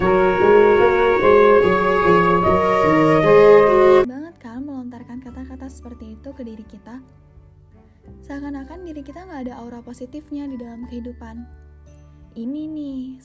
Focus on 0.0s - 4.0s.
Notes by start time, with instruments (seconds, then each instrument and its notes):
0.00 tuba F#3, viola F#4, saxophone A#4, trumpet C#5
0.40 tuba G#3
0.79 tuba A#3
1.20 tuba G#3, saxophone C5
1.61 tuba F#3, viola G#4, saxophone C#5
2.04 tuba F3
2.42 tuba F#3, viola A#4, trumpet D#5
2.83 tuba D#3
3.22 tuba G#3, viola G#4, saxophone C5
3.67 viola F#4